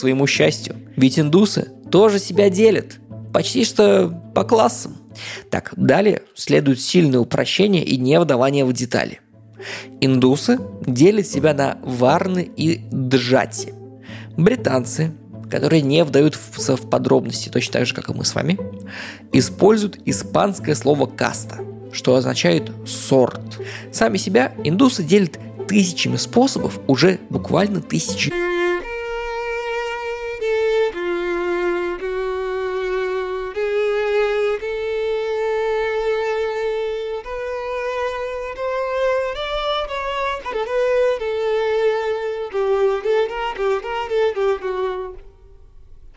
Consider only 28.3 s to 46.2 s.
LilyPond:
\new Staff \with { instrumentName = "violin" } { \time 4/4 \tempo 4 = 114 f'4 ais'2. | a'4 f'2 fis'4~ | fis'2 gis'2 | a'1~ |
a'4 b'2~ b'8 c''8~ | c''4 d''4 cis''4 b'16 a'16 b'8~ | b'8 a'2~ a'8 g'4 | a'8 ais'8 g'8 ais'8 a'8 g'8 fis'4 | }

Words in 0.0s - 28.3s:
своему счастью, ведь индусы тоже себя делят, почти что по классам. Так, далее следует сильное упрощение и не вдавание в детали. Индусы делят себя на варны и джати. Британцы, которые не вдаются в подробности, точно так же, как и мы с вами, используют испанское слово «каста», что означает «сорт». Сами себя индусы делят тысячами способов уже буквально тысячи